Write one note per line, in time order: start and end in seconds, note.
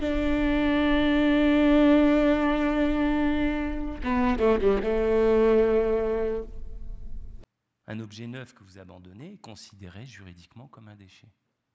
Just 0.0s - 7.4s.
0.00 4.00 D4
4.03 4.39 B3
4.39 4.59 A3
4.61 4.81 G3
4.82 6.42 A3